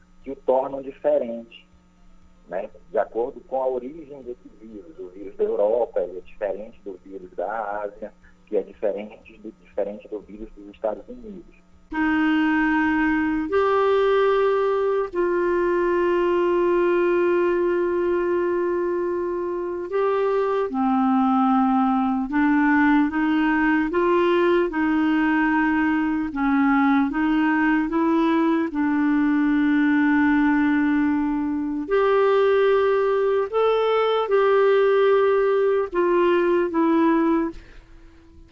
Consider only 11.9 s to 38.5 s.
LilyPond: \new Staff \with { instrumentName = "clarinet" } { \time 4/4 \tempo 4 = 75 dis'2 g'2 | f'1~ | f'2 g'4 c'4~ | c'4 d'4 dis'4 f'4 |
dis'2 cis'4 dis'4 | e'4 d'2.~ | d'4 g'2 a'4 | g'2 f'4 e'4 | }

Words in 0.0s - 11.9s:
que o tornam diferente, né, de acordo com a origem desse vírus. O vírus da Europa é diferente do vírus da Ásia, que é diferente do, diferente do vírus dos Estados Unidos.